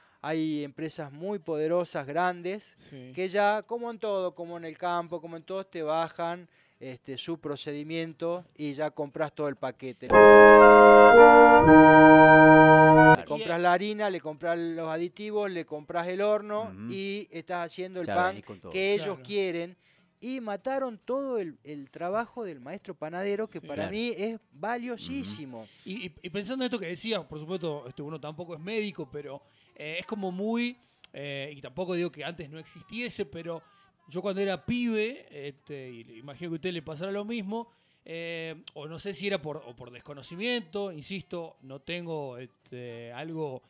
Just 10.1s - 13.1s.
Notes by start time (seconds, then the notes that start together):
10.10 G#3 D#4 C5 G#5
10.59 F5
11.10 A#3 D4 A#4
11.62 D#3 D#4 G5
12.94 F#5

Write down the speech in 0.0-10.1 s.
hay empresas muy poderosas, grandes, que ya, como en todo, como en el campo, como en todo, te bajan este, su procedimiento y ya compras todo el paquete.